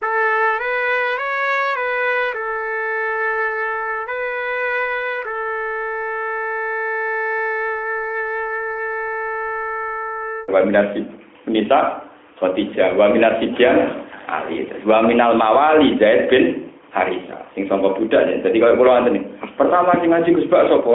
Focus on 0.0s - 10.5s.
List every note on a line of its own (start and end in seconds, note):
0.02 0.59 A4
0.59 1.17 B4
1.17 1.75 C#5
1.75 2.33 B4
2.34 4.07 A4
4.07 5.23 B4
5.25 10.48 A4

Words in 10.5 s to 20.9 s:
wa minar nisa Khadijah wa minar sibyan Ali wa minal mawali Zaid bin Harisa sing sangka budak ya. Jadi kalau pulau nih pertama sing ngaji Gus Bak sapa?